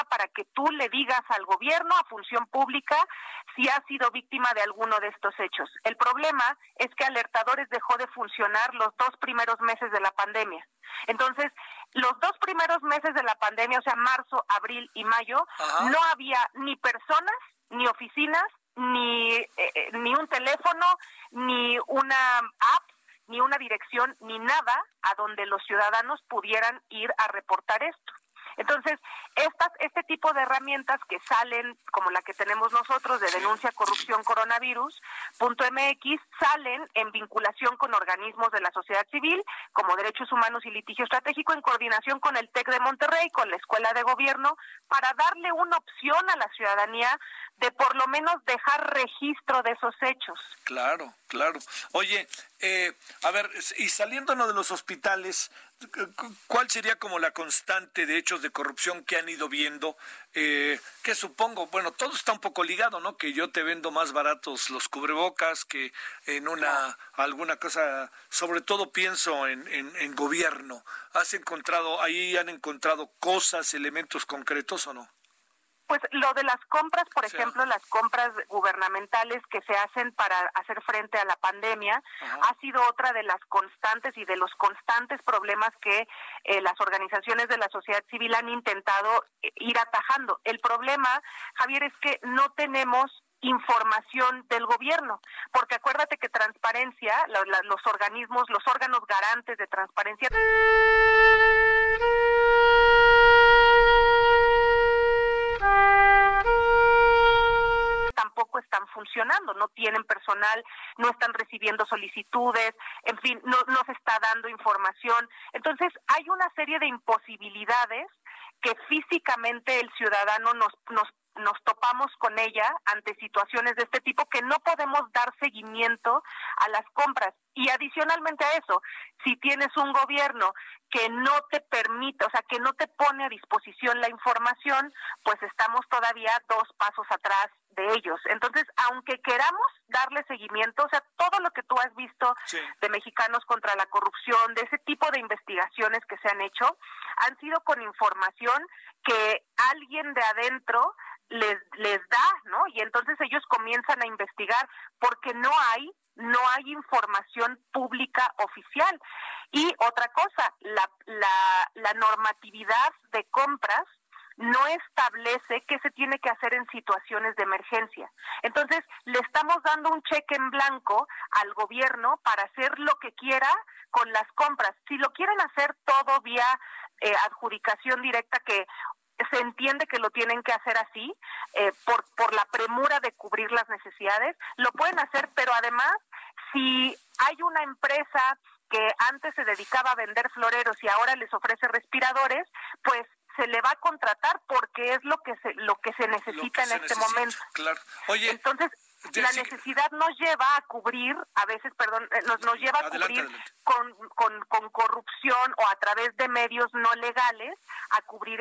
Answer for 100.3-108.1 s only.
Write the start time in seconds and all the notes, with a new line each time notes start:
100.33 A4
101.99 A#4
105.60 G4
106.44 A#4